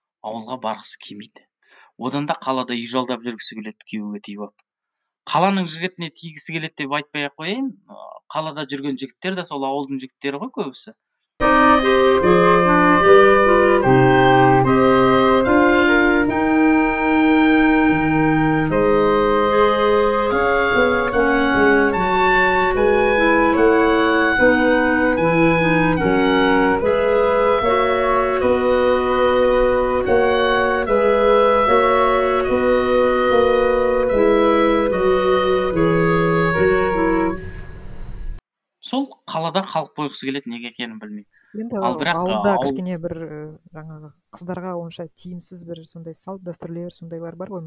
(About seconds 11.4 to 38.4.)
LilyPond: <<
  \new Staff \with { instrumentName = "oboe" } { \time 4/4 \tempo 4 = 74 dis''4 d''2 c''4 | dis''4 f''4 g''2~ | g''4 dis''2 f''4 | fis''4 a''4 gis''4 fis''4~ |
fis''4 gis''4 fis''4 e''4~ | e''4 dis''2 fis''4 | e''2 dis''2 | e''4 dis''4 cis''2 | }
  \new Staff \with { instrumentName = "flute" } { \time 4/4 d''8 c''4. b'4 g'4 | c''4. ais'2~ ais'8~ | ais'4 c''2 cis''4~ | cis''2 b'4 cis''4 |
b'2 ais'4 b'4 | cis''4 b'2 cis''4 | b'4 cis''4 b'2~ | b'2. ais'4 | }
  \new Staff \with { instrumentName = "clarinet" } { \time 4/4 dis'8 g'8 gis'8 d'8 g'8 f'8 dis'4 | g'4 f'4 dis'2~ | dis'2 gis'2 | cis'4 fis'4. e'4. |
dis'4 e'8 dis'8 cis'4 gis'4 | fis'1 | gis'4 fis'2. | e'4 fis'4 gis'4 fis'8 e'8 | }
  \new Staff \with { instrumentName = "tuba" } { \time 4/4 c'4 f4 g4 c4 | c'4 d'4 dis'2 | dis4 gis2 cis'8 b8 | ais8 gis8 fis4 gis4 a4 |
b4 e4 fis4 gis4 | ais4 b2 ais4 | gis4 ais4 b4 ais4 | gis4 fis4 e4 fis4 | }
>>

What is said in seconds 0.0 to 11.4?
ауылға барғысы келмейді. Одан да қалада үй жалдап жүргісі келеді күйеуге тиіп алып. Қаланың жігітіне тигісі келеді деп айтпай ақ қояйын. Қалада жүрген жігіттер де сол ауылдың жігіттері ғой көбісі.